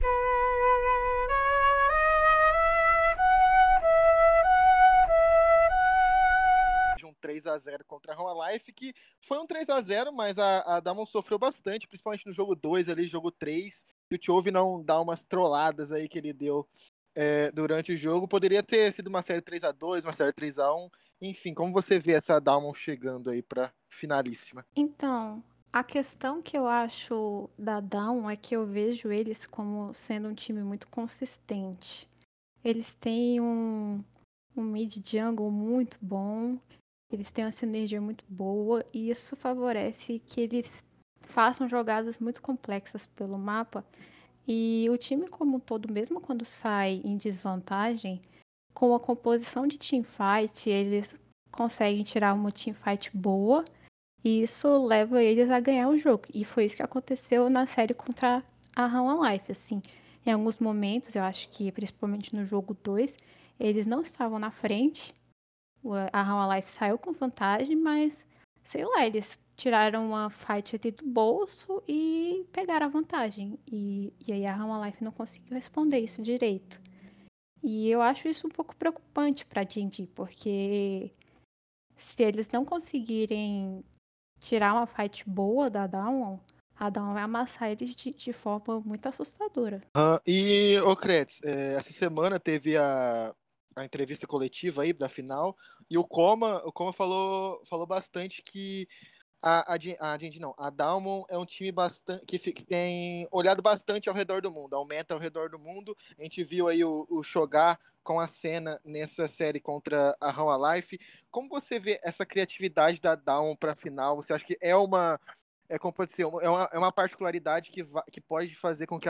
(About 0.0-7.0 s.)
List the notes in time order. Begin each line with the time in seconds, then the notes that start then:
0.02 B4
1.28 C#5
1.89 D#5
2.51 E5
3.16 F#5
3.81 E5
4.42 F#5
5.07 E5
5.68 F#5